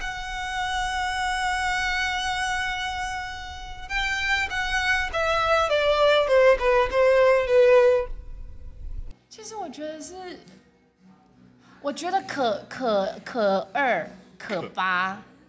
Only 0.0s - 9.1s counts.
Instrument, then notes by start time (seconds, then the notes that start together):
violin
0.00 F#5
3.88 G5
4.50 F#5
5.12 E5
5.69 D5
6.28 C5
6.59 B4
6.91 C5
7.47 B4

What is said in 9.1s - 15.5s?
其实我觉得是，我觉得可可可二可八。